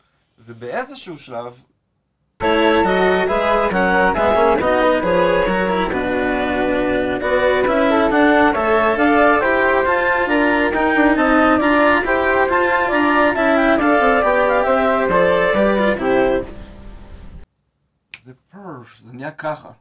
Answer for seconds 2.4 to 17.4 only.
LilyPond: <<
  \new Staff \with { instrumentName = "clarinet" } { \time 4/4 \tempo 4 = 137 cis''4 dis''4 e''4 fis''4 | e''4 dis''4 cis''2 | b'2. d''4 | e''4 fis''4 e''4 f''4 |
g''4 a''4 ais''4 g''4 | a''4 ais''4 g''4 a''4 | ais''4 a''8 g''8 f''4 g''8 f''8 | e''4 d''2 c''4 | }
  \new Staff \with { instrumentName = "flute" } { \time 4/4 a'2 b'4 ais'4 | gis'4 fis'8 b'4. ais'4 | fis'2. b'4~ | b'8 a'4. cis''4 d''4 |
c''2 ais'2 | dis''4 d''4 c''2 | d''4 e''4 d''2 | c''2 b'4 g'4 | }
  \new Staff \with { instrumentName = "cello" } { \time 4/4 e'4 fis'4 gis'4 cis'4 | b8 cis'8 dis'4 gis'4 fis'8 e'8 | d'2. fis'4 | e'4 d'4 a'2 |
g'4 f'2 dis'4~ | dis'4 f'4 g'4 f'4~ | f'4 e'4 a'4 g'4~ | g'4 a'4 g'8 f'8 e'4 | }
  \new Staff \with { instrumentName = "bassoon" } { \time 4/4 a4 fis4 gis4 fis4 | gis8 ais8 b4 f4 fis4 | b,2. b4 | cis'4 d'4 a4 d'4 |
e'4 f'4 d'4 dis'8 d'8 | c'4 d'4 e'4 f'4 | d'4 cis'4 d'8 c'8 b4 | c'4 f4 g4 c4 | }
>>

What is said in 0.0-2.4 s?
ובאיזשהו שלב,